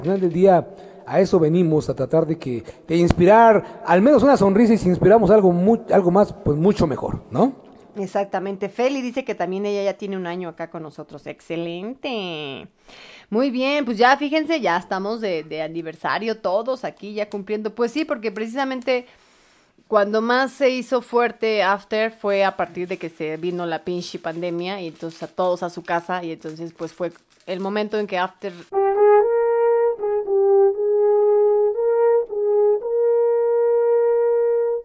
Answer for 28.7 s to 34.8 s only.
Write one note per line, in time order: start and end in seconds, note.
28.72 28.95 G4
28.95 29.21 G#4
29.21 29.98 A#4
29.99 30.25 G#4
30.25 30.73 G4
30.73 31.74 G#4
31.74 32.25 A#4
32.29 32.80 G#4
32.81 34.85 A#4